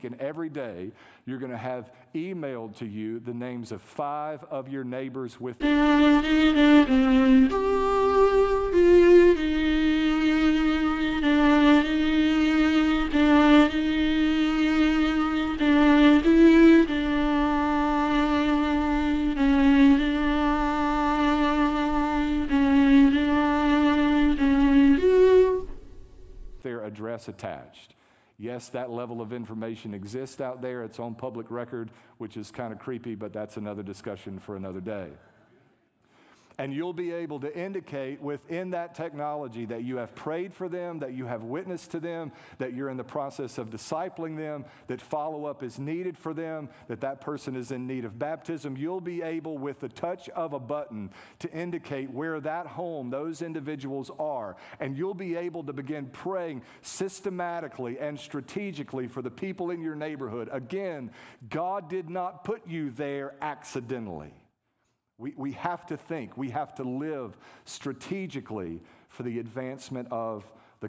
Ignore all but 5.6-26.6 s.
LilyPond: \new Staff \with { instrumentName = "viola" } { \time 4/4 \tempo 4 = 96 d'4 dis'8 d'8 c'4 g'4~ | g'4 f'4 dis'2~ | dis'4 d'4 dis'2 | d'4 dis'2. |
d'4 e'4 d'2~ | d'2 cis'4 d'4~ | d'2. cis'4 | d'2 cis'4 fis'4 | }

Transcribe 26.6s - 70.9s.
their address attached. Yes, that level of information exists out there. It's on public record, which is kind of creepy, but that's another discussion for another day. And you'll be able to indicate within that technology that you have prayed for them, that you have witnessed to them, that you're in the process of discipling them, that follow up is needed for them, that that person is in need of baptism. You'll be able, with the touch of a button, to indicate where that home, those individuals are. And you'll be able to begin praying systematically and strategically for the people in your neighborhood. Again, God did not put you there accidentally. We, we have to think, we have to live strategically for the advancement of the